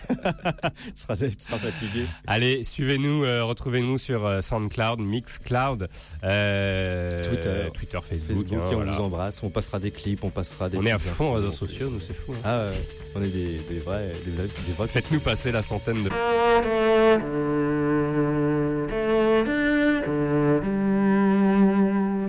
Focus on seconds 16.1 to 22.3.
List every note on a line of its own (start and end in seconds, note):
16.10 16.63 A#3
16.63 17.19 A3
17.20 18.88 D3
18.90 19.46 A3
19.46 20.02 D4
20.05 20.61 D3
20.61 22.28 G3